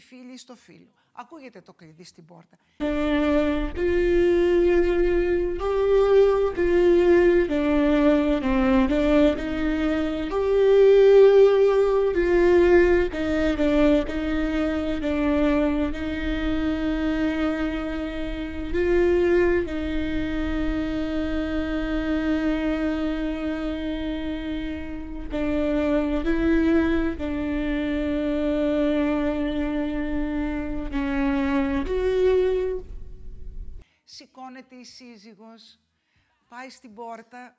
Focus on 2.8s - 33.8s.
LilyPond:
\new Staff \with { instrumentName = "viola" } { \time 4/4 \tempo 4 = 64 d'4 f'2 g'4 | f'4 d'4 c'8 d'8 dis'4 | g'2 f'4 dis'8 d'8 | dis'4 d'4 dis'2~ |
dis'4 f'4 dis'2~ | dis'1 | d'4 e'4 d'2~ | d'2 cis'4 fis'4 | }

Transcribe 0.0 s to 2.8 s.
φίλη ή στο φίλο. Ακούγεται το κλειδί στην πόρτα.